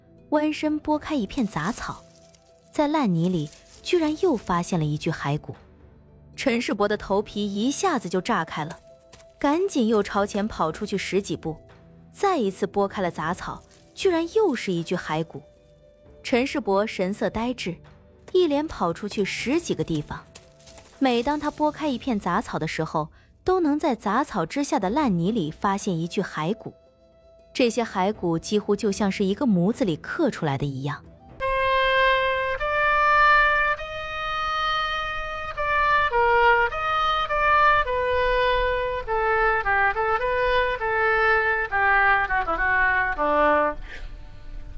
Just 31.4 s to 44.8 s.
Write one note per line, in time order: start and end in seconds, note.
31.40 32.58 C5
32.59 33.77 D5
33.77 35.54 D#5
35.56 36.11 D5
36.11 36.70 A#4
36.70 37.28 D#5
37.28 37.85 D5
37.85 39.03 B4
39.07 39.64 A4
39.64 39.93 G4
39.94 40.19 A4
40.19 40.78 B4
40.80 41.68 A4
41.70 42.28 G4
42.28 42.43 F#4
42.46 42.57 E4
42.57 43.15 F#4
43.16 43.75 D4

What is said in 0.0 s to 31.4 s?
弯身拨开一片杂草，在烂泥里居然又发现了一具骸骨。陈世伯的头皮一下子就炸开了，赶紧又朝前跑出去十几步。再一次拨开了杂草，居然又是一具骸骨。陈世伯神色呆滞，一连跑出去十几个地方。每当他拨开一片杂草的时候，都能在杂草之下的烂泥里发现一具骸骨。这些骸骨几乎就像是一个模子里刻出来的一样，